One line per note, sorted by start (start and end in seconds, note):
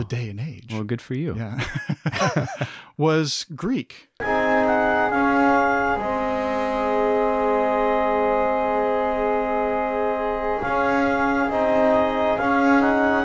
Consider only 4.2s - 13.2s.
4.20 5.11 C4
4.20 5.11 D#4
4.20 13.24 G#4
4.20 4.64 G#5
4.66 5.10 F#5
5.10 5.96 C#4
5.10 5.99 C#4
5.10 5.98 F5
5.96 10.59 G#3
5.96 10.61 C4
5.96 10.61 D#5
10.61 11.49 C#4
10.61 11.49 F5
11.49 12.38 C4
11.49 12.38 D#4
11.49 12.37 D#5
12.37 13.24 C#4
12.37 12.80 C#4
12.37 12.82 F5
12.80 13.24 D#4
12.80 13.24 F#5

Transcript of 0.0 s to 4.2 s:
The day and age. Well, good for you. Yeah. was Greek.